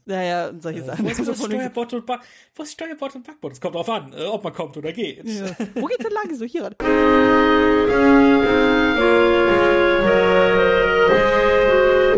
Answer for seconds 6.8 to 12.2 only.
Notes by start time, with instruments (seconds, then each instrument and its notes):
6.80 double bass C4, clarinet D#4 G#4, oboe D#5
7.87 clarinet C#4, double bass C#4, oboe F5
8.44 double bass C4, clarinet D#4
8.95 double bass A#3, clarinet F4 C#5
9.49 double bass G#3
10.02 double bass F#3, clarinet A#4, oboe D#5
10.57 clarinet C5
10.84 clarinet A#4
11.08 double bass G#3, clarinet G#4 C5
11.67 clarinet F#4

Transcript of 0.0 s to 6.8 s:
ja, ja, und solche Sachen. Wo ist wegen so, Steuerbord und Back, wo ist Steuerbord und Backbord? Es kommt drauf an, äh, ob man kommt oder geht. Ja. Wo geht's denn lang? So, hier ran.